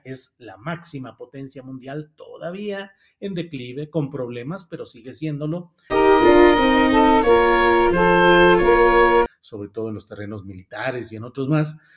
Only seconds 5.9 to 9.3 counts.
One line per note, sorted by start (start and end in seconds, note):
5.90 6.22 D#4
5.90 6.22 G4
5.90 6.91 A#4
5.90 7.21 D#5
6.22 6.57 D4
6.22 6.55 F4
6.57 7.23 C4
6.57 7.25 D#4
6.91 7.25 A4
7.21 7.90 A#3
7.21 9.26 F4
7.21 7.93 A#4
7.21 7.89 C#5
7.90 8.57 F3
7.90 8.61 A4
7.90 8.57 C5
8.57 9.26 A#3
8.57 9.26 A#4
8.57 9.24 C#5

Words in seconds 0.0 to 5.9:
es la máxima potencia mundial, todavía en declive, con problemas, pero sigue siéndolo,